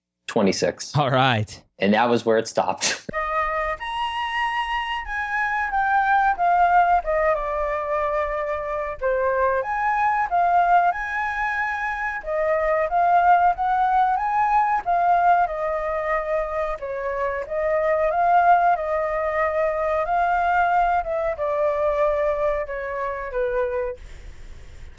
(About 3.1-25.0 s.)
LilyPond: \new Staff \with { instrumentName = "flute" } { \time 4/4 \tempo 4 = 92 dis''4 ais''2 gis''4 | g''4 f''4 dis''8 d''4.~ | d''4 c''4 gis''4 f''4 | gis''2 dis''4 f''4 |
fis''4 gis''4 f''4 dis''4~ | dis''4 cis''4 dis''4 f''4 | dis''2 f''4. e''8 | d''2 cis''4 b'4 | }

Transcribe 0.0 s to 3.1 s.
26. All right and that was where it stopped.